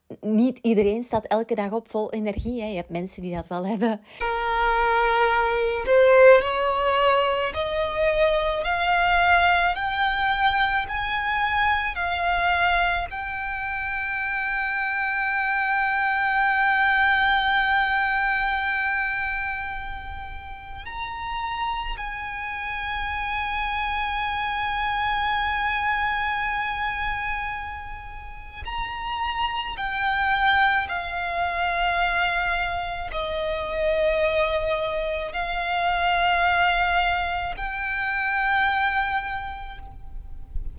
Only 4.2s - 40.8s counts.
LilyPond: \new Staff \with { instrumentName = "violin" } { \time 4/4 \tempo 4 = 54 ais'4. c''8 cis''4 dis''4 | f''4 g''4 gis''4 f''4 | g''1~ | g''2. ais''4 |
gis''1~ | gis''2 ais''4 g''4 | f''2 dis''2 | f''2 g''2 | }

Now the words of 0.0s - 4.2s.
niet iedereen staat elke dag op vol energie. Hè. Je hebt mensen die dat wel hebben,